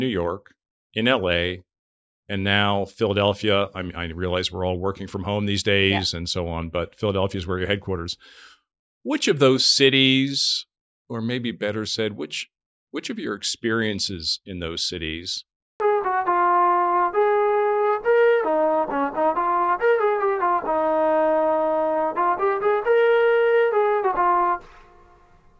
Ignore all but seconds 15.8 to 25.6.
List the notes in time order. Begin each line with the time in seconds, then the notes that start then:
15.80 G#4
16.04 F#4
16.26 F4
17.13 G#4
18.04 A#4
18.44 D#4
18.90 C#4
19.15 D#4
19.35 F4
19.80 A#4
19.99 G#4
20.19 G4
20.40 F4
20.66 D#4
22.15 F4
22.39 G4
22.61 G#4
22.85 A#4
23.72 G#4
24.03 F#4
24.16 F4